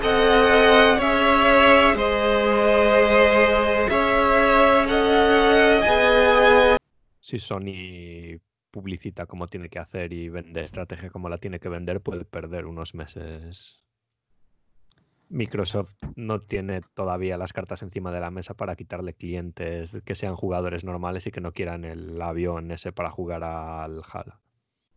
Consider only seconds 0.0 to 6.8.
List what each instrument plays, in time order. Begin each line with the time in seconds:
0.00 cello C4, viola A4, violin D#5 F#5
0.97 cello C#4, viola G#4, violin C#5 E5
1.94 cello G#3, violin C5 D#5
3.89 cello C#4, violin C#5 E5
4.86 viola A4, violin D#5 F#5
5.81 cello B3, viola G#4, violin G#5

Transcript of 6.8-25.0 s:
Si Sony publicita como tiene que hacer y vende estrategia como la tiene que vender, puede perder unos meses. Microsoft no tiene todavía las cartas encima de la mesa para quitarle clientes que sean jugadores normales y que no quieran el avión ese para jugar al Halo.